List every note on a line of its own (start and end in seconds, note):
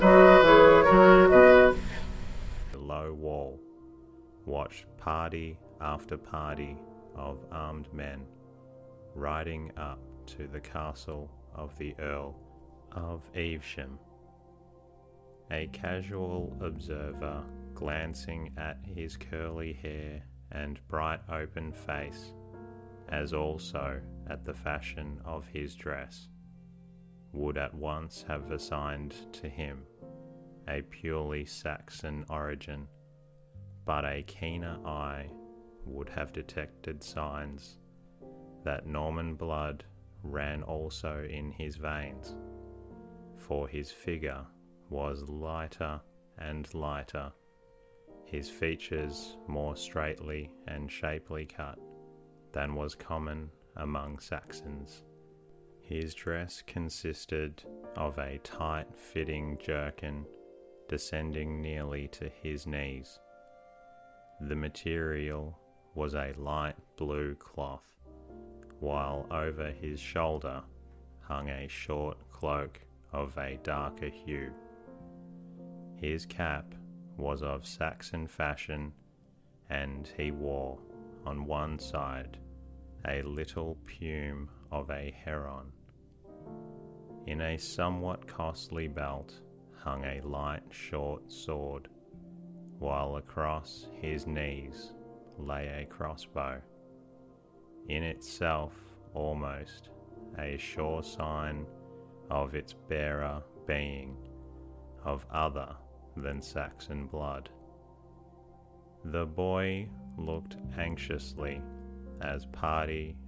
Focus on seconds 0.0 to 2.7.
0.00 0.41 F#3
0.00 0.44 F#4
0.00 0.84 B4
0.00 0.44 D#5
0.41 0.84 E3
0.41 0.86 G#4
0.41 1.28 C#5
0.84 1.30 F#3
0.84 1.73 F#4
0.84 1.27 A#4
1.28 1.73 B2
1.28 1.74 B4
1.28 1.71 D#5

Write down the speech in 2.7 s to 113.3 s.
low wall, watched party after party of armed men riding up to the castle of the Earl of Evesham. A casual observer glancing at his curly hair and bright open face, as also at the fashion of his dress, would at once have assigned to him a purely Saxon origin, but a keener eye would have detected signs that Norman blood ran also in his veins, for his figure was lighter and lighter his features more straightly and shapely cut than was common among Saxons. His dress consisted of a tight fitting jerkin descending nearly to his knees. The material was a light blue cloth, while over his shoulder hung a short cloak of a darker hue. His cap was of Saxon fashion, and he wore on one side a little plume of a heron. In a somewhat costly belt hung a light short sword, while across his knees lay a crossbow. In itself, almost, a sure sign of its bearer being of other than Saxon blood. The boy looked anxiously as party